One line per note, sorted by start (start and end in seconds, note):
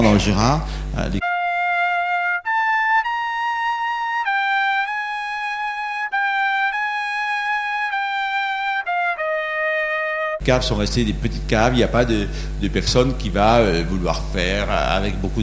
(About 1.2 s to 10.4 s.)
1.21 2.43 F5
2.44 3.04 A5
3.04 4.25 A#5
4.25 4.86 G5
4.86 6.08 G#5
6.11 6.72 G5
6.72 7.91 G#5
7.91 8.83 G5
8.85 9.16 F5
9.17 10.39 D#5